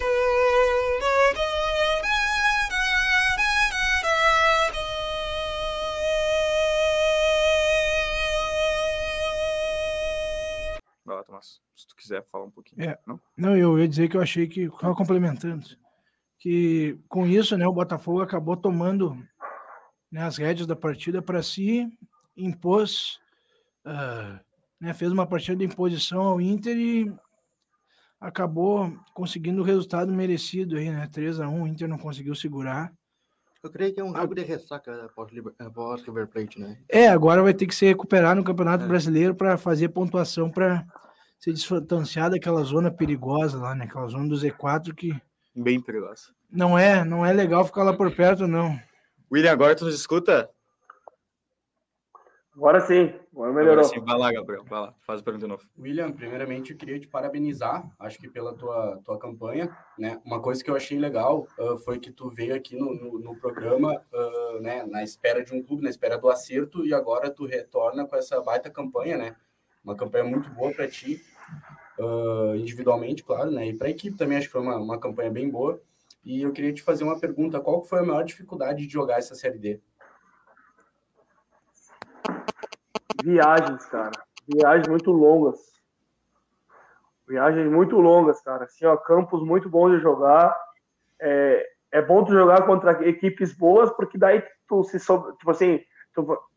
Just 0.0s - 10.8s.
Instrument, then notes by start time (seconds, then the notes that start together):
violin
0.00 B4
1.00 C#5
1.35 D#5
2.02 G#5
2.70 F#5
3.37 G#5
3.71 F#5
4.03 E5
4.73 D#5